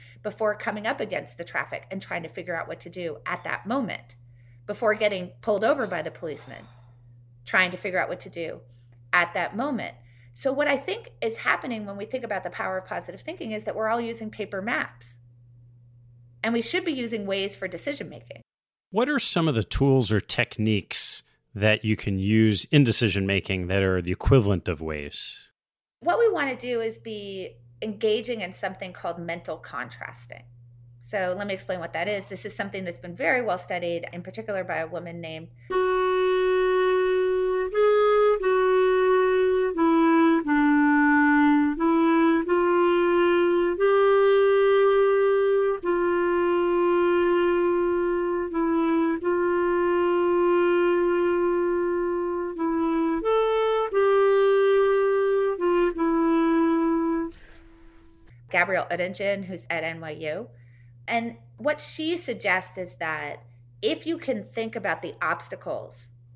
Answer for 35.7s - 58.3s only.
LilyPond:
\new Staff \with { instrumentName = "clarinet" } { \time 4/4 \tempo 4 = 89 fis'2. gis'4 | fis'2 e'4 d'4~ | d'4 e'4 f'2 | g'2. f'4~ |
f'2. e'4 | f'1~ | f'4 e'4 a'4 g'4~ | g'4. f'8 e'2 | }